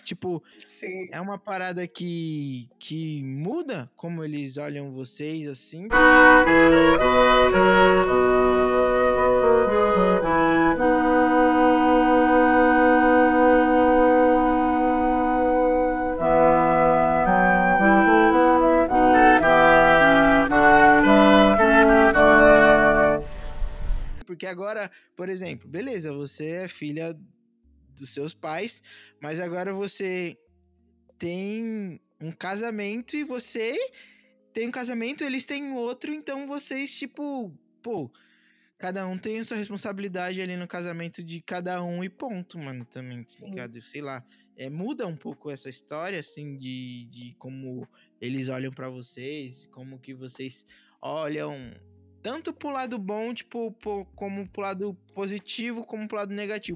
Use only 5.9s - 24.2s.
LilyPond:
<<
  \new Staff \with { instrumentName = "flute" } { \time 4/4 \tempo 4 = 111 b'4. cis''8 dis''4 cis''4 | dis''1 | gis''4 fis''2.~ | fis''1~ |
fis''2. e''4~ | e''4 g''2 fis''8 e''8 | fis''4 e''2 fis''4 | e''2 d''2 | }
  \new Staff \with { instrumentName = "oboe" } { \time 4/4 fis'4 gis'8 ais'8 b'4 ais'4 | b'1~ | b'1~ | b'1~ |
b'1~ | b'1~ | b'8 a'8 g'2 fis'4 | b'4 a'8 g'8 fis'2 | }
  \new Staff \with { instrumentName = "clarinet" } { \time 4/4 dis'4 e'4 fis'2~ | fis'2. gis'4 | e'4 dis'2.~ | dis'1~ |
dis'2. b4~ | b2 e'2 | dis'4 b4 cis'4 d'4~ | d'4 cis'4 a2 | }
  \new Staff \with { instrumentName = "bassoon" } { \time 4/4 b4 e4 b,4 fis4 | b,2 b8 ais8 gis8 fis8 | e4 b2.~ | b1~ |
b2. e4~ | e4 fis4 g8 a8 b4 | b,4 e2 d4 | g4 a4 d2 | }
>>